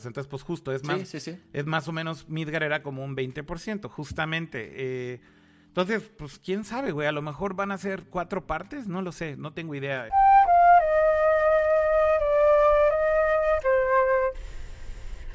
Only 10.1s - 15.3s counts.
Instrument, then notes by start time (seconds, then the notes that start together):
flute
10.10 G5
10.46 F5
10.79 D#5
12.19 D5
12.90 D#5
13.63 C5